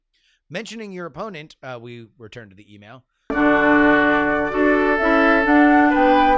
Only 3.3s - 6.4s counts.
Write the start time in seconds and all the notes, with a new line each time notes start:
3.30 D3 D4 F#4 D5
4.49 D4 F#4 A4
4.97 C#4 E4 E5
5.43 D4 F#5
5.90 B3 B4 G5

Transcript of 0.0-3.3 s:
Mentioning your opponent, uh, we return to the email,